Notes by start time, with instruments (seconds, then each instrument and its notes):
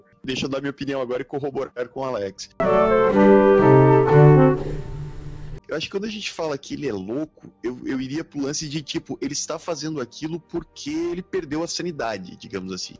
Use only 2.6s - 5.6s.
2.60 double bass F#3, saxophone A3, clarinet A4, flute D5
2.89 flute C5
3.10 double bass G3, saxophone D4, clarinet G4, flute B4
3.57 double bass C3, saxophone D#4, flute A4
4.08 double bass D3, saxophone D4, clarinet F#4
4.33 saxophone C4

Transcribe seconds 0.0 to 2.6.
Então, deixa eu dar minha opinião agora e corroborar com o Alex.